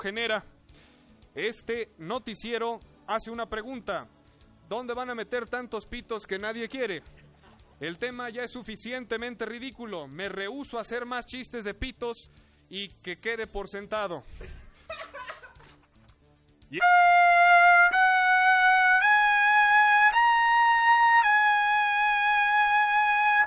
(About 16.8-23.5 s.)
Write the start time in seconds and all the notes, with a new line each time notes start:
16.80 F5
17.92 F#5
19.01 G#5
20.12 A#5
21.23 G#5